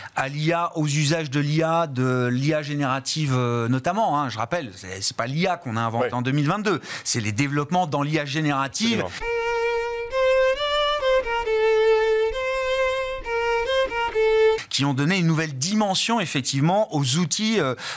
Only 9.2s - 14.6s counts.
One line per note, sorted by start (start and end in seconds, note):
9.20 10.10 A#4
10.11 10.55 C5
10.55 11.00 D5
11.00 11.22 C5
11.23 11.45 A#4
11.45 12.32 A4
12.32 13.21 C5
13.24 13.65 A#4
13.65 13.88 C5
13.89 14.11 A#4
14.13 14.58 A4